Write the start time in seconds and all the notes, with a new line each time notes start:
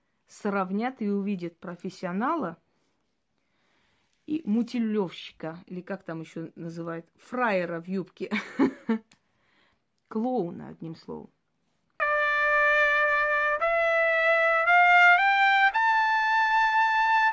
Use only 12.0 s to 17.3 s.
12.00 D5
13.60 E5
14.66 F5
15.17 G5
15.73 A5